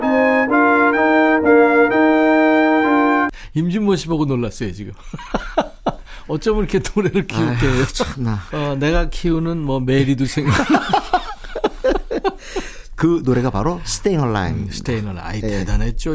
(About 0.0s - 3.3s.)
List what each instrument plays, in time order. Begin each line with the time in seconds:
0.00 tuba C4, trombone D#4, horn C5, trumpet G#5
0.47 tuba D4, trombone F4, horn A#4, trumpet F5
0.92 tuba D#4, trombone D#4, trumpet G5
1.42 trombone A#3, tuba D4, trumpet F5
1.90 trombone D#4, tuba D#4, trumpet G5
2.83 tuba D4, trombone F4